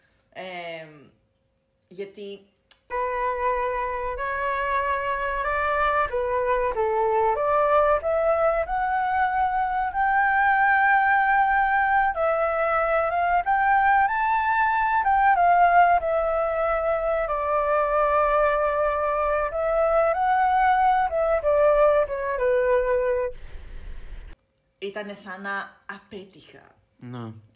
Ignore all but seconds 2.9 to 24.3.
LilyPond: \new Staff \with { instrumentName = "flute" } { \time 4/4 \tempo 4 = 94 b'2 cis''2 | d''4 b'4 a'4 d''4 | e''4 fis''2 g''4~ | g''2~ g''8 e''4. |
f''8 g''4 a''4. g''8 f''8~ | f''8 e''2 d''4.~ | d''2 e''4 fis''4~ | fis''8 e''8 d''4 cis''8 b'4. | }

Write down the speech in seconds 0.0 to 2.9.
Ε, γιατί